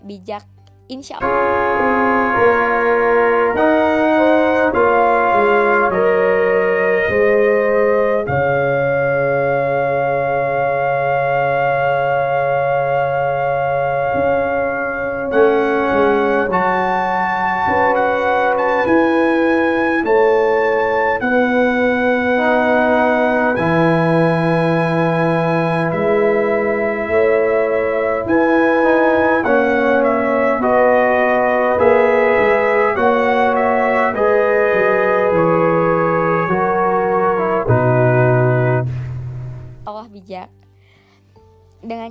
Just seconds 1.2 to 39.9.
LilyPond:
<<
  \new Staff \with { instrumentName = "trumpet" } { \time 4/4 \tempo 4 = 51 cis''2 fis''4 f''4 | dis''2 f''2~ | f''1 | fis''4 a''4~ a''16 fis''8 a''16 gis''4 |
a''4 fis''2 gis''4~ | gis''4 e''2 gis''4 | fis''8 e''8 dis''4 e''4 fis''8 e''8 | dis''4 cis''2 b'4 | }
  \new Staff \with { instrumentName = "horn" } { \time 4/4 gis'4 ais'4. c''8 cis''4~ | cis''4 c''4 cis''2~ | cis''1~ | cis''2 b'2 |
cis''4 b'2.~ | b'2 cis''4 b'4 | cis''4 b'2 cis''4 | b'2 ais'4 fis'4 | }
  \new Staff \with { instrumentName = "trombone" } { \time 4/4 f'2 dis'4 f'4 | ais'4 gis'2.~ | gis'1 | cis'4 fis'2 e'4~ |
e'2 dis'4 e'4~ | e'2.~ e'8 dis'8 | cis'4 fis'4 gis'4 fis'4 | gis'2 fis'8. e'16 dis'4 | }
  \new Staff \with { instrumentName = "tuba" } { \time 4/4 cis'8 c'8 ais4 dis'4 ais8 gis8 | fis4 gis4 cis2~ | cis2. cis'4 | a8 gis8 fis4 cis'4 e'4 |
a4 b2 e4~ | e4 gis4 a4 e'4 | ais4 b4 ais8 gis8 ais4 | gis8 fis8 e4 fis4 b,4 | }
>>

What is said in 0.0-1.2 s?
bijak. Insya